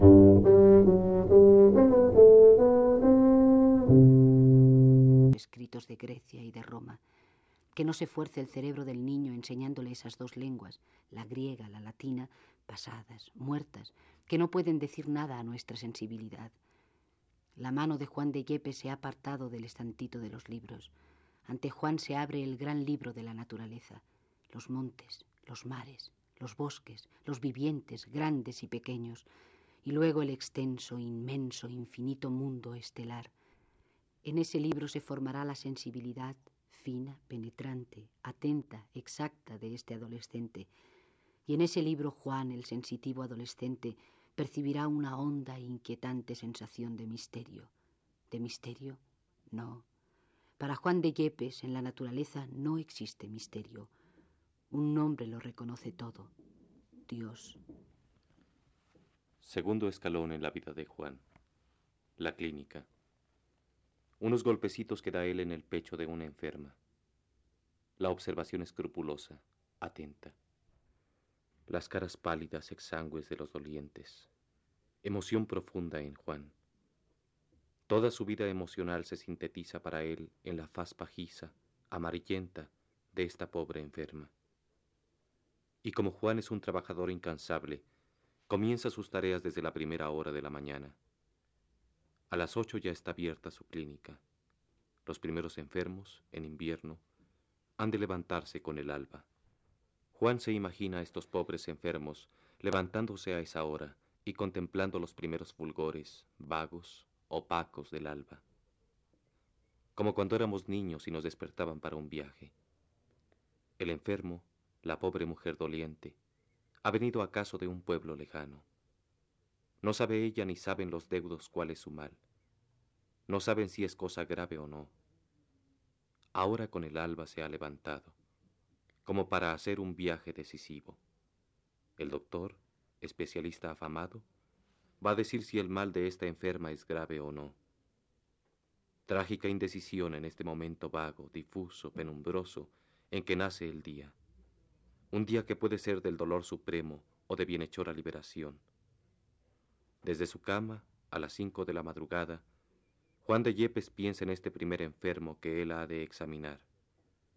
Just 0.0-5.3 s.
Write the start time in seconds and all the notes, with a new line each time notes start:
0.00 G2
0.44 G3
0.85 F#3
1.29 G3
1.74 C4
1.90 B3
2.14 A3
2.57 B3
3.01 C4
3.88 C3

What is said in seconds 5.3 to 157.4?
escritos de Grecia y de Roma, que no se fuerce el cerebro del niño enseñándole esas dos lenguas, la griega, la latina, pasadas, muertas, que no pueden decir nada a nuestra sensibilidad. La mano de Juan de Yepes se ha apartado del estantito de los libros. Ante Juan se abre el gran libro de la naturaleza, los montes, los mares, los bosques, los vivientes, grandes y pequeños, y luego el extenso, inmenso, infinito mundo estelar. En ese libro se formará la sensibilidad fina, penetrante, atenta, exacta de este adolescente, y en ese libro Juan, el sensitivo adolescente, percibirá una honda e inquietante sensación de misterio. ¿De misterio? No. Para Juan de Yepes, en la naturaleza no existe misterio. Un nombre lo reconoce todo. Dios. Segundo escalón en la vida de Juan. La clínica. Unos golpecitos que da él en el pecho de una enferma. La observación escrupulosa, atenta. Las caras pálidas, exangües de los dolientes. Emoción profunda en Juan. Toda su vida emocional se sintetiza para él en la faz pajiza, amarillenta, de esta pobre enferma. Y como Juan es un trabajador incansable, Comienza sus tareas desde la primera hora de la mañana. A las ocho ya está abierta su clínica. Los primeros enfermos, en invierno, han de levantarse con el alba. Juan se imagina a estos pobres enfermos levantándose a esa hora y contemplando los primeros fulgores, vagos, opacos del alba. Como cuando éramos niños y nos despertaban para un viaje. El enfermo, la pobre mujer doliente, ¿Ha venido acaso de un pueblo lejano? No sabe ella ni saben los deudos cuál es su mal. No saben si es cosa grave o no. Ahora con el alba se ha levantado, como para hacer un viaje decisivo. El doctor, especialista afamado, va a decir si el mal de esta enferma es grave o no. Trágica indecisión en este momento vago, difuso, penumbroso, en que nace el día. Un día que puede ser del dolor supremo o de bienhechora liberación. Desde su cama, a las cinco de la madrugada, Juan de Yepes piensa en este primer enfermo que él ha de examinar.